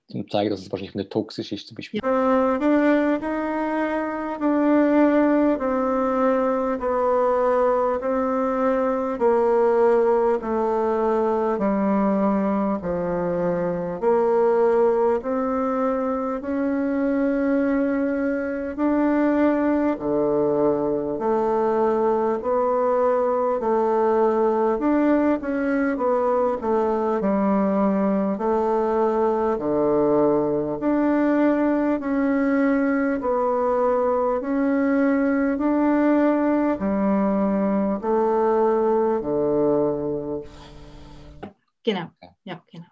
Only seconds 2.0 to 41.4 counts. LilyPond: \new Staff \with { instrumentName = "bassoon" } { \time 4/4 \tempo 4 = 50 c'8 d'8 dis'4 d'4 c'4 | b4 c'4 ais4 a4 | g4 f4 ais4 c'4 | cis'2 d'4 d4 |
a4 b4 a4 d'8 cis'8 | b8 a8 g4 a4 d4 | d'4 cis'4 b4 cis'4 | d'4 g4 a4 d4 | }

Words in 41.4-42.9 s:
Ja, genau. Ja. ja genau.